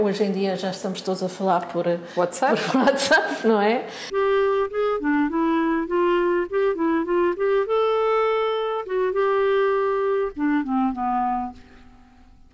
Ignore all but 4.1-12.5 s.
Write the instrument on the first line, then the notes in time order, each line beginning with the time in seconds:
clarinet
4.10 G4
4.70 G#4
5.00 D4
5.29 E4
5.87 F4
6.50 G4
6.75 E4
7.04 F4
7.36 G4
7.66 A4
8.86 F#4
9.12 G4
10.35 D4
10.63 C4
10.92 B3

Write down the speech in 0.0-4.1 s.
Hoje em dia já estamos todos a falar por WhatsApp, por WhatsApp não é?